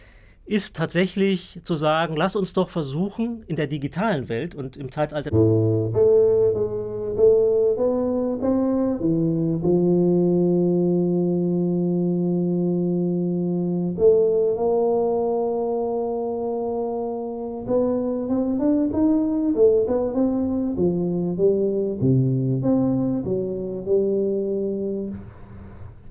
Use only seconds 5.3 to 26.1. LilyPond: \new Staff \with { instrumentName = "tuba" } { \time 4/4 \tempo 4 = 97 a,4 a4 gis4 a4 | b4 c'4 e4 f4~ | f1~ | f2 a4 ais4~ |
ais1 | b4 c'8 d'8 dis'4 a8 b8 | c'4 f4 g4 c4 | c'4 fis4 g2 | }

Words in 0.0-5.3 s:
ist tatsächlich zu sagen, lass uns doch versuchen, in der digitalen Welt und im Zeitalter